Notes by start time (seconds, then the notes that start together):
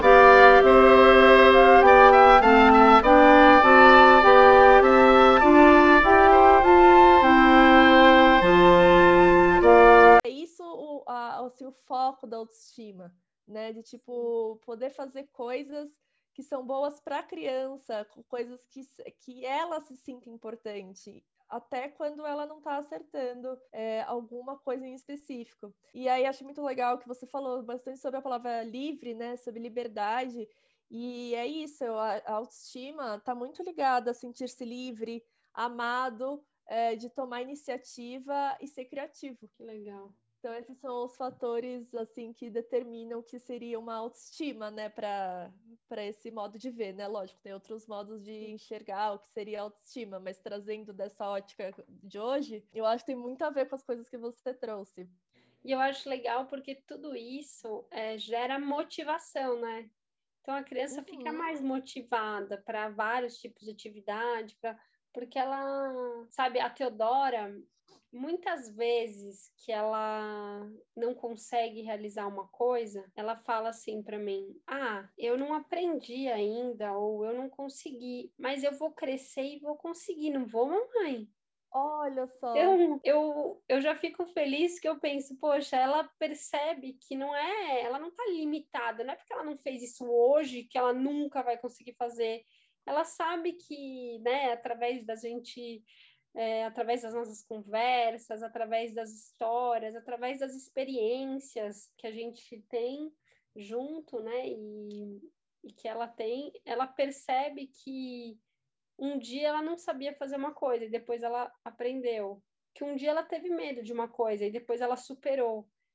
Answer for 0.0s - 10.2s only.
0.00 B3 G4 D5 F5
0.61 C4 C5 E5
1.53 F5
1.81 B3 D5 G5
2.12 E5
2.40 A3 C4 F5 A5
2.73 E5
3.01 B3 D4 D5 G5
3.62 C4 F#4 A5
4.21 B3 G4 G5
4.81 C4 E5 A5
5.40 D4 F4 D5
6.02 E4 G4 G5
6.31 C5
6.62 F4 A5
7.21 C4 E4 G5
8.41 F3 F4 A5
9.61 A#3 D5 F5